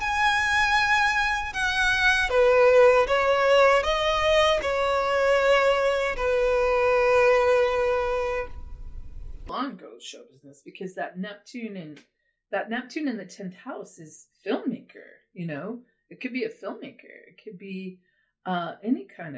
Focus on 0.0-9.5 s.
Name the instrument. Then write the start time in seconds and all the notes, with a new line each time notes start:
violin
0.00 G#5
1.53 F#5
2.29 B4
3.07 C#5
3.83 D#5
4.62 C#5
6.16 B4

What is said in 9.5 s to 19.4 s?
on go show business because that Neptune and that Neptune in the tenth house is filmmaker. You know, it could be a filmmaker. It could be uh, any kind